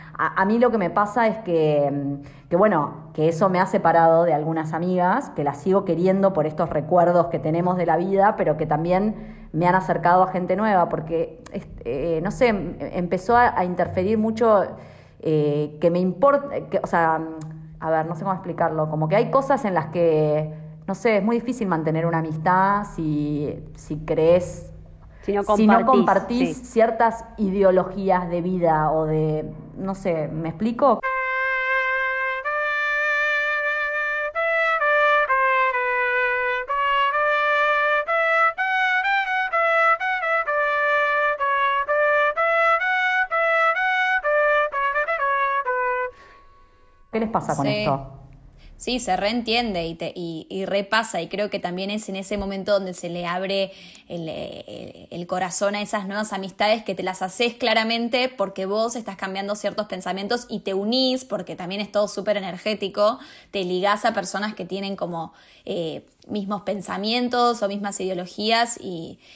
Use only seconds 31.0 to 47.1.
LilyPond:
\new Staff \with { instrumentName = "trumpet" } { \time 4/4 \tempo 4 = 127 c''2. d''4~ | d''2. e''4 | d''4 c''4 b'2 | cis''4 d''2 e''4 |
fis''4 g''8 fis''8 e''4 fis''8 e''8 | d''2 cis''4 d''4 | e''4 fis''4 e''4 fis''4 | d''4 cis''8 d''16 e''16 cis''4 b'4 | }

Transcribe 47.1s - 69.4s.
¿Qué les pasa con Sí. esto? Sí, se reentiende y, te, y, y, repasa y creo que también es en ese momento donde se le abre el, el, el, corazón a esas nuevas amistades que te las haces claramente porque vos estás cambiando ciertos pensamientos y te unís porque también es todo súper energético, te ligás a personas que tienen como eh, mismos pensamientos o mismas ideologías y,